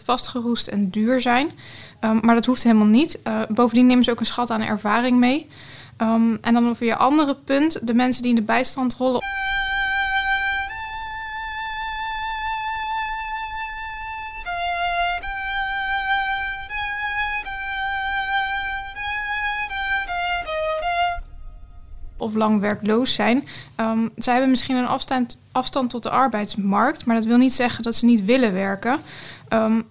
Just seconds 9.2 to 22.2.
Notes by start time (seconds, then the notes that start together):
9.20 G5
10.69 A5
14.45 F5
15.22 G5
16.68 G#5
17.44 G5
18.95 G#5
19.69 G5
20.07 F5
20.45 D#5
20.81 F5